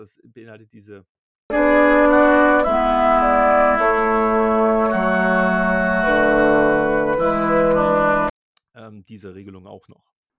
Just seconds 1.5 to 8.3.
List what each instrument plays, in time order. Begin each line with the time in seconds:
1.50 bassoon B3, clarinet D4, oboe G#4, flute D5
2.10 oboe F#4
2.62 bassoon G#3, oboe E4, flute E5
2.69 clarinet B3
3.21 flute D5
3.77 clarinet A3, bassoon A3, flute C#5
4.89 bassoon F#3, oboe F#4
6.03 bassoon D3, flute B4
7.16 bassoon E3, clarinet G#3, oboe E4
7.74 oboe D4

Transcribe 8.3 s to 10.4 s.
ähm, diese Regelung auch noch.